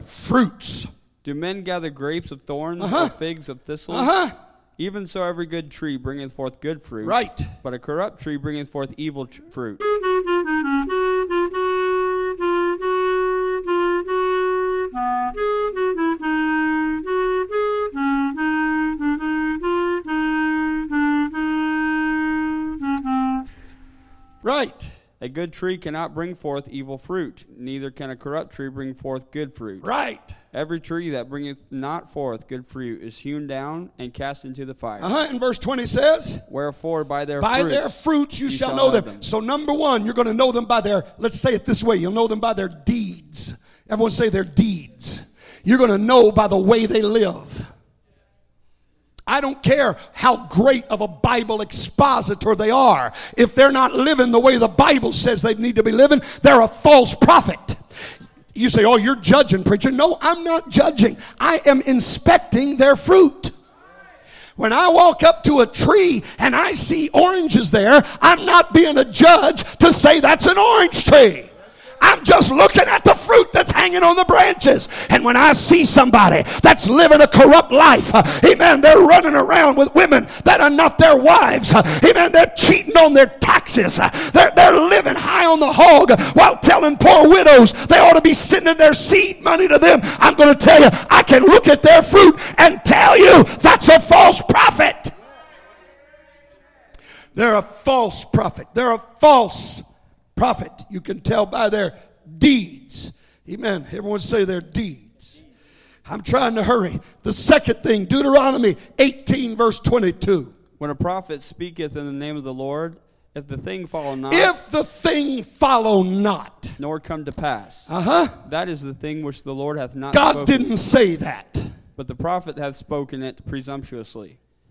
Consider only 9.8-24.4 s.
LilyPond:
\new Staff \with { instrumentName = "clarinet" } { \time 4/4 \tempo 4 = 141 gis'8 fis'8 f'8 dis'8 cis'8 fis'4 f'8 | fis'2 f'4 fis'4~ | fis'4 f'4 fis'2 | b4 gis'4 fis'8 e'8 dis'4~ |
dis'4 fis'4 gis'4 cis'4 | dis'4. d'8 dis'4 f'4 | dis'2 d'4 dis'4~ | dis'2~ dis'8 cis'8 c'4 | }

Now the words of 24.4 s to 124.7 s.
Right. A good tree cannot bring forth evil fruit, neither can a corrupt tree bring forth good fruit. Right. Every tree that bringeth not forth good fruit is hewn down and cast into the fire. Uh huh. And verse 20 says, Wherefore, by their By fruits, their fruits you, you shall shall know know them. them. So, number one, you're going to know them by their, let's say it this way, you'll know them by their deeds. Everyone say their deeds. You're going to know by the way they live. I don't care how great of a Bible expositor they are. If they're not living the way the Bible says they need to be living, they're a false prophet. You say, Oh, you're judging, preacher. No, I'm not judging. I am inspecting their fruit. When I walk up to a tree and I see oranges there, I'm not being a judge to say that's an orange tree. I'm just looking at the fruit that's hanging on the branches. And when I see somebody that's living a corrupt life, uh, amen, they're running around with women that are not their wives. uh, amen, they're cheating on their taxes. uh, they're, they're living high on the hog while telling poor widows they ought to be sending their seed money to them. I'm going to tell you, I can look at their fruit and tell you that's a false prophet. They're a false prophet. They're a false prophet. You can tell by their deeds. Amen. Everyone say their deeds. I'm trying to hurry. The second thing, Deuteronomy 18, verse 22. When a prophet speaketh in the name of the Lord, if the thing follow not, If the thing follow not. nor come to pass, Uh huh. that is the thing which the Lord hath not God spoken. didn't say that. But the prophet hath spoken it presumptuously.